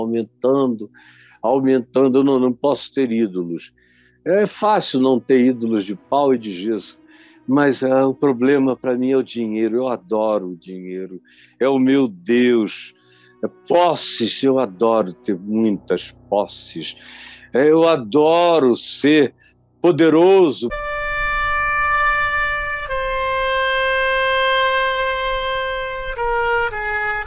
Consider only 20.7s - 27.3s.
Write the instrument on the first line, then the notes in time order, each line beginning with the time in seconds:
oboe
20.70 D5
22.88 C5
26.16 A#4
26.71 G#4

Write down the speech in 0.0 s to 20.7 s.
aumentando, aumentando. Eu não, não posso ter ídolos. É fácil não ter ídolos de pau e de gesso mas ah, o problema para mim é o dinheiro. Eu adoro o dinheiro. É o meu Deus. É posses, eu adoro ter muitas posses. É, eu adoro ser poderoso,